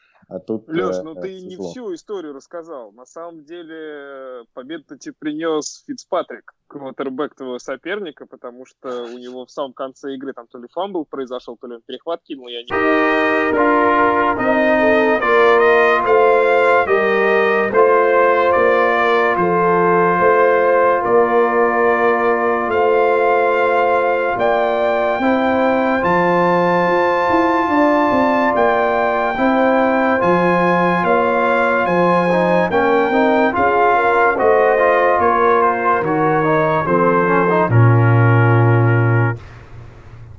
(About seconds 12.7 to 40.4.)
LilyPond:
<<
  \new Staff \with { instrumentName = "trumpet" } { \time 4/4 \tempo 4 = 72 dis''4 ais'4 dis''4 d''8 dis''8 | f''4 dis''4 c''4 d''4 | c''2 d''2 | f''2 g''2 |
a''2. g''4~ | g''4 gis''4 f''4 gis''4 | g''4 f''4 dis''4 cis''8 c''8 | cis''4 c''4 ais'2 | }
  \new Staff \with { instrumentName = "horn" } { \time 4/4 ais'2~ ais'8 a'8 ais'4 | c''4 ais'4 c''4. ais'8 | a'4 c''4 ais'2 | c''2 d''4 c''4~ |
c''2 d''2 | c''2 cis''4 c''4 | ais'4 gis'8 ais'8 c''4 ais'4~ | ais'4 a'4 f'2 | }
  \new Staff \with { instrumentName = "trombone" } { \time 4/4 g'4 f'4 dis'4 f'4~ | f'4 g'4 f'2~ | f'1~ | f'2. e'4 |
f'1 | e'4 f'2~ f'8 dis'8 | cis'8 dis'8 f'4 fis'8 f'4. | fis'8 dis'8 c'8 cis'16 dis'16 cis'2 | }
  \new Staff \with { instrumentName = "tuba" } { \time 4/4 dis'4 d'4 c'4 ais4 | a4 g4 a4 ais4 | f4 a4 ais2 | a2 ais4 c'4 |
f4 f'8 e'8 d'8 c'8 ais4 | c'4 f4 ais4 f4 | ais8 c'8 cis'4 a4 ais4 | dis4 f4 ais,2 | }
>>